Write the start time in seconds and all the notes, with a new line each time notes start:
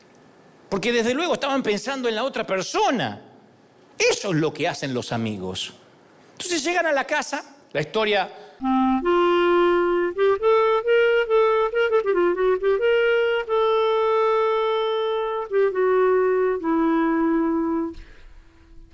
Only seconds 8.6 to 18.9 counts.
8.60 C4
9.02 F4
10.15 G4
10.39 A4
10.83 A#4
11.26 A4
11.72 A#4
11.90 A4
12.04 G4
12.13 F4
12.34 F#4
12.60 G4
12.78 A#4
13.47 A4
15.50 G4
15.71 F#4
16.60 E4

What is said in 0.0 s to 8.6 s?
Porque desde luego estaban pensando en la otra persona. Eso es lo que hacen los amigos. Entonces llegan a la casa, la historia